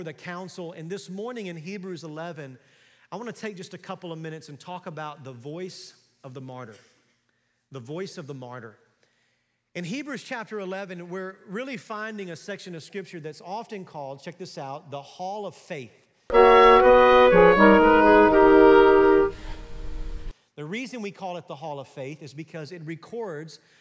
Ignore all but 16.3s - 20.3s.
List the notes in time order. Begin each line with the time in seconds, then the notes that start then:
16.30 A#3 F#4 C#5 E5
16.79 B3 B4 D#5
17.30 F3 G#4 C#5
17.54 G3 D#4 A#4
17.79 G#3 B4
18.03 G#4
18.27 D#3 G4 A#4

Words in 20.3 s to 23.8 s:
The reason we call it the Hall of Faith is because it records